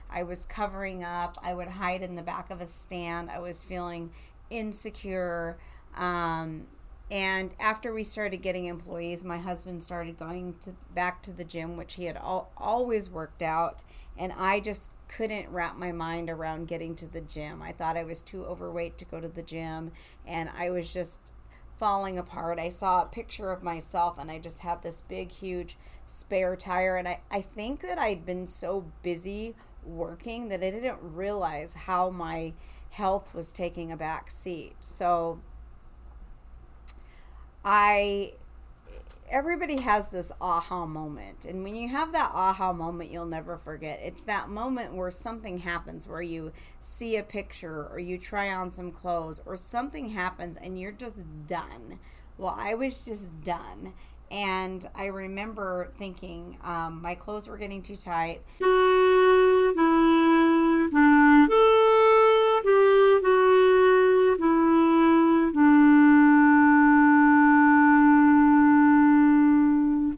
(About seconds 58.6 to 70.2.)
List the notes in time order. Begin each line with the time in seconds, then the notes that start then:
58.60 F#4
59.74 E4
60.91 D4
61.47 A4
62.63 G4
63.21 F#4
64.37 E4
65.52 D4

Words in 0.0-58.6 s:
I was covering up. I would hide in the back of a stand. I was feeling insecure. Um, and after we started getting employees my husband started going to back to the gym which he had al- always worked out. And i just couldn't wrap my mind around getting to the gym. I thought i was too overweight to go to the gym and i was just falling apart. I saw a picture of myself and i just had this big huge spare tire. And i, I think that i'd been so busy working that i didn't realize how my health was taking a back seat. So I everybody has this aha moment. And when you have that aha moment, you'll never forget. It's that moment where something happens, where you see a picture or you try on some clothes or something happens and you're just done. Well, I was just done. And I remember thinking um, my clothes were getting too tight.